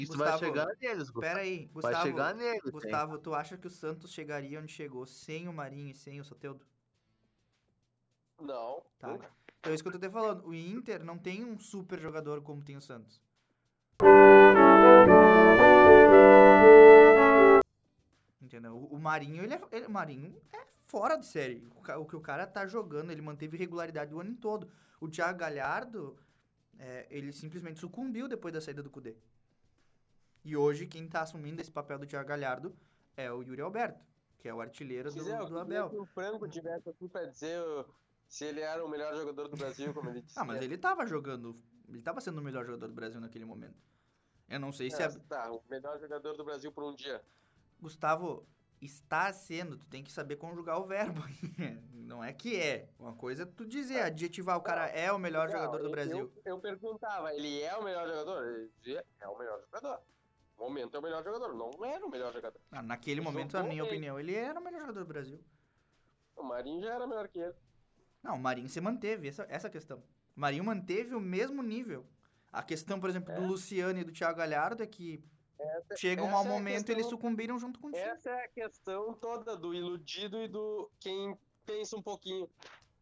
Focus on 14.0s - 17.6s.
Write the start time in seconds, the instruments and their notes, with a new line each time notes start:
14.00 tuba G3, trombone D4, horn G4, trumpet B4
14.53 trombone C#4, horn E4, trumpet A4
14.81 trombone B3
15.05 tuba F#3, trombone A3, horn D4, trumpet D5
15.33 horn E4
15.57 tuba B3, trombone D4, horn F#4
15.85 tuba A3
16.06 tuba G3, horn B4, trumpet E5
16.59 tuba A3, horn A4
17.14 trombone C#4
17.36 horn G4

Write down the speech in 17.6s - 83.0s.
Entendeu? O o Marinho, ele é, ele- o Marinho é fora de série. O, o que o cara tá jogando, ele manteve regularidade o ano todo. O Thiago Galhardo, é, ele simplesmente sucumbiu depois da saída do Cudê. E hoje, quem tá assumindo esse papel do Thiago Galhardo é o Yuri Alberto, que é o artilheiro do, Gisele, do Abel. que o Franco tivesse aqui pra dizer se ele era o melhor jogador do Brasil, como ele disse. Ah, mas ele tava jogando, ele tava sendo o melhor jogador do Brasil naquele momento. Eu não sei se... É, a- Tá, o melhor jogador do Brasil por um dia. Gustavo, está sendo, tu tem que saber conjugar o verbo. Não é que é. Uma coisa é tu dizer, adjetivar o cara é o melhor Não, jogador do Brasil. Eu, eu perguntava, ele é o melhor jogador? Ele dizia, é o melhor jogador. No momento é o melhor jogador, não era o melhor jogador. Ah, naquele ele momento, na minha opinião, ele era o melhor jogador do Brasil. O Marinho já era melhor que ele. Não, o Marinho se manteve, essa, essa é a questão. O Marinho manteve o mesmo nível. A questão, por exemplo, do Luciano e do Thiago Galhardo é que chega um essa mau é momento e questão- eles sucumbiram junto contigo. Essa é a questão toda do iludido e do quem pensa um pouquinho.